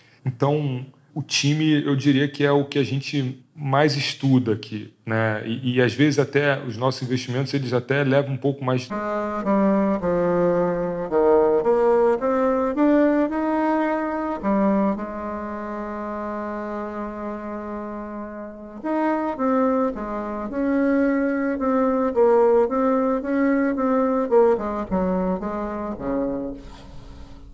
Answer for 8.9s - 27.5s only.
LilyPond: \new Staff \with { instrumentName = "bassoon" } { \time 4/4 \tempo 4 = 109 gis4 g4 f2 | dis4 ais4 c'4 d'4 | dis'2 g4 gis4~ | gis1~ |
gis2 dis'4 c'4 | gis4 cis'2 c'4 | ais4 c'4 cis'4 c'4 | ais8 gis8 fis4 gis4 cis4 | }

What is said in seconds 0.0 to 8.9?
Então, o time, eu diria que é o que a gente mais estuda aqui, né? E, e às vezes até os nossos investimentos eles até levam um pouco mais de